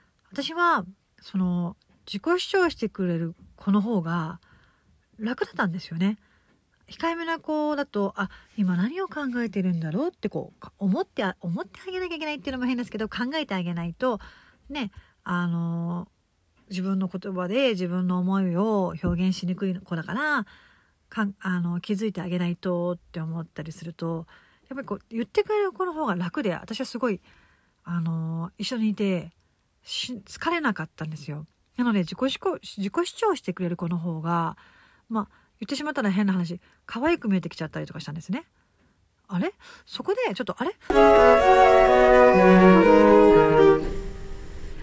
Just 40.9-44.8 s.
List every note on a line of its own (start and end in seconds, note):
40.90 41.15 C#4
40.90 41.38 G#4
40.90 42.12 C#5
40.90 41.40 E5
41.16 41.38 B3
41.38 41.85 A#3
41.38 42.71 F#4
41.38 41.64 F#5
41.64 41.87 E5
41.85 42.33 B3
41.85 42.35 D#5
42.13 42.58 B4
42.33 42.81 F#3
42.33 42.82 C#5
42.58 43.06 A#4
42.71 42.82 E4
42.81 43.29 G#3
42.81 43.78 D#4
42.81 43.30 B4
43.08 43.56 G#4
43.34 43.83 D#3
43.34 43.82 A#4
43.56 43.80 G4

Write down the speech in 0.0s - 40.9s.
私はその自己主張してくれる子の方が楽だったんですよね。控えめな子だと、あ、今何を考えてるんだろうってこう、思って、思ってあげなきゃいけないっていうのも変ですけど、考えてあげないと、ね、あの、自分の言葉で自分の思いを表現しにくい子だから、かんあの気づいてあげないとって思ったりすると、やっぱりこう、言ってくれる子の方が楽で、私はすごい、あの、一緒にいて、疲れなかったんですよ。なので自己主張、自己主張してくれる子の方が、まあ、言ってしまったら変な話、可愛く見えてきちゃったりとかしたんですね。あれ？そこでちょっと、あれ？